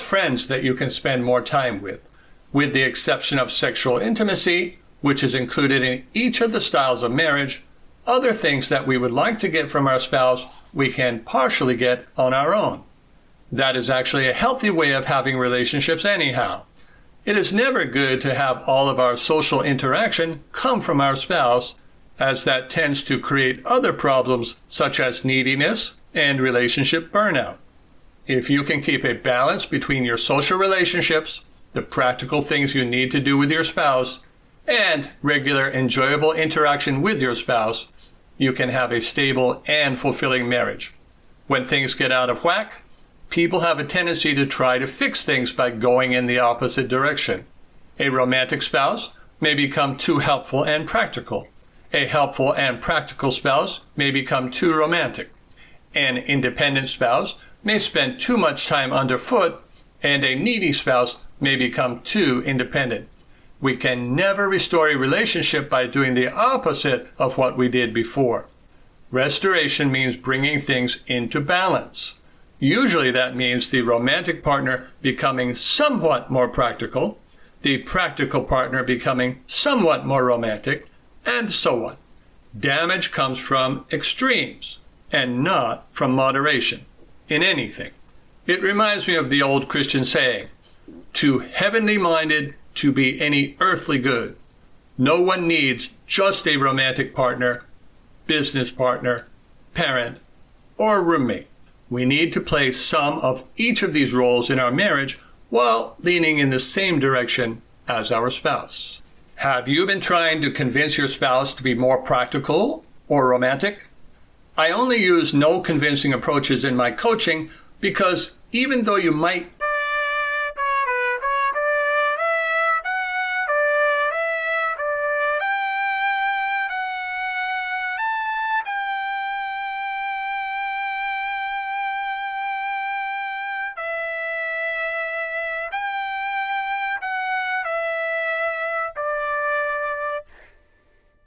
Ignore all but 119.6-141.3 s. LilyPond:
\new Staff \with { instrumentName = "trumpet" } { \time 4/4 \tempo 4 = 93 d''4. cis''8 b'8 cis''8 d''4 | e''4 fis''4 d''4 e''4 | d''4 g''2 fis''4~ | fis''4 a''4 g''2~ |
g''1~ | g''2 e''2~ | e''4 g''2 fis''4 | e''2 d''2 | }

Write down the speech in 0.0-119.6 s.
friends that you can spend more time with with the exception of sexual intimacy, which is included in each of the styles of marriage, other things that we would like to get from our spouse we can partially get on our own. That is actually a healthy way of having relationships anyhow. It is never good to have all of our social interaction come from our spouse, as that tends to create other problems such as neediness and relationship burnout. If you can keep a balance between your social relationships the practical things you need to do with your spouse, and regular enjoyable interaction with your spouse, you can have a stable and fulfilling marriage. When things get out of whack, people have a tendency to try to fix things by going in the opposite direction. A romantic spouse may become too helpful and practical. A helpful and practical spouse may become too romantic. An independent spouse may spend too much time underfoot, and a needy spouse may become too independent. We can never restore a relationship by doing the opposite of what we did before. Restoration means bringing things into balance. Usually that means the romantic partner becoming somewhat more practical, the practical partner becoming somewhat more romantic, and so on. Damage comes from extremes and not from moderation in anything. It reminds me of the old Christian saying, too heavenly minded to be any earthly good. No one needs just a romantic partner, business partner, parent, or roommate. We need to play some of each of these roles in our marriage while leaning in the same direction as our spouse. Have you been trying to convince your spouse to be more practical or romantic? I only use no convincing approaches in my coaching because even though you might